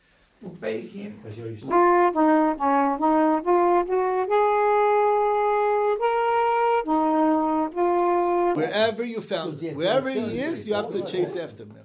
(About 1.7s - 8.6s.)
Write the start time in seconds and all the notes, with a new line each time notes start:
1.70 F4
2.12 D#4
2.56 C#4
2.98 D#4
3.41 F4
3.85 F#4
4.26 G#4
5.98 A#4
6.83 D#4
7.71 F4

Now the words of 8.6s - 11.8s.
Wherever you found, him, wherever he is, you have to chase after him.